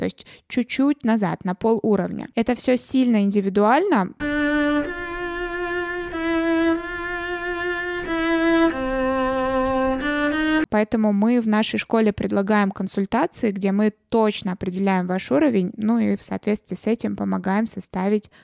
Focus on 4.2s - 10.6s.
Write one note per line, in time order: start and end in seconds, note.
4.20 4.83 D4
4.85 6.12 F4
6.12 6.76 E4
6.76 8.05 F4
8.06 8.70 E4
8.71 10.00 C4
10.01 10.31 D4
10.31 10.63 D#4